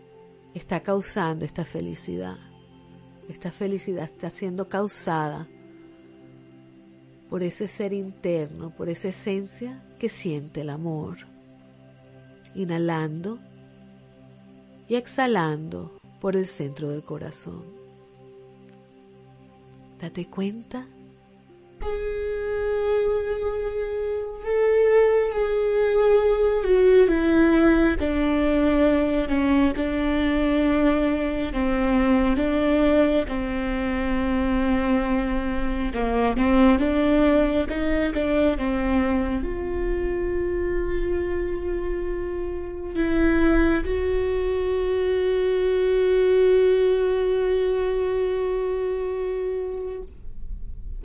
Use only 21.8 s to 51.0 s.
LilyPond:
\new Staff \with { instrumentName = "viola" } { \time 4/4 \tempo 4 = 68 gis'2. a'4 | gis'4. fis'8 e'4 d'4~ | d'8 cis'8 d'2 c'4 | d'4 c'2. |
ais8 c'8 d'4 dis'8 d'8 c'4 | f'1 | e'4 fis'2.~ | fis'1 | }